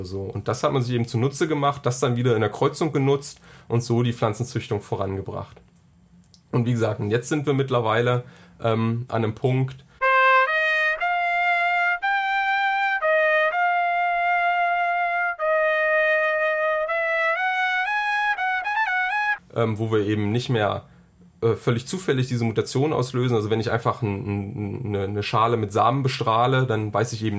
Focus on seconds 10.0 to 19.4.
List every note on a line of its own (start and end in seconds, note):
10.01 10.46 C5
10.46 10.96 D#5
11.00 12.00 F5
12.01 13.01 G5
13.01 13.51 D#5
13.51 15.38 F5
15.38 16.87 D#5
16.87 17.36 E5
17.36 17.85 F#5
17.85 18.35 G#5
18.37 18.62 F#5
18.64 18.75 G#5
18.75 18.86 A5
18.86 19.10 F#5
19.10 19.35 G#5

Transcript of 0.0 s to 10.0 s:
so. Und das hat man sich eben zunutze gemacht, das dann wieder in der Kreuzung genutzt und so die Pflanzenzüchtung vorangebracht. Und wie gesagt, jetzt sind wir mittlerweile ähm, an einem Punkt,